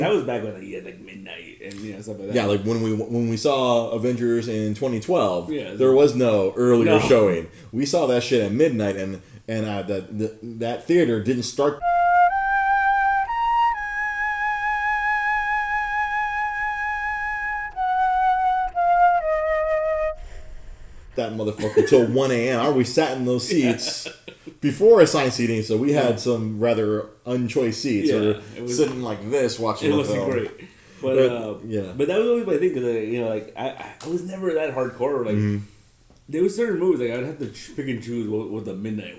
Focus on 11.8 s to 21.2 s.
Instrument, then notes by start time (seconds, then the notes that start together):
flute
11.80 F5
12.29 G5
13.26 A#5
13.74 G#5
17.73 F#5
18.73 F5
19.20 D#5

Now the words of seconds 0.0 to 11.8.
that was back when like, you had like midnight and you know stuff like that. Yeah, like when we when we saw Avengers in 2012, Yeah. there was no earlier No. showing. We saw that shit at midnight, and and uh, that the, that theater didn't start